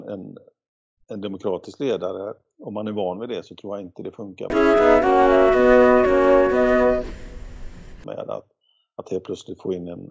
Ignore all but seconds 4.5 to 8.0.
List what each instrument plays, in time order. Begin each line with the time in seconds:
4.50 cello C#4, horn E4, clarinet G#4, flute E5
4.76 cello B3, horn D#4
5.00 cello A#3, horn C#4, clarinet F#4, flute F#5
5.29 flute E5
5.53 cello B3, horn B3, flute D#5
6.03 cello A#3, horn C#4, flute C#5
6.50 cello B3, horn B3, flute D#5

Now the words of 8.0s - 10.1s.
med att, att helt plötsligt få in en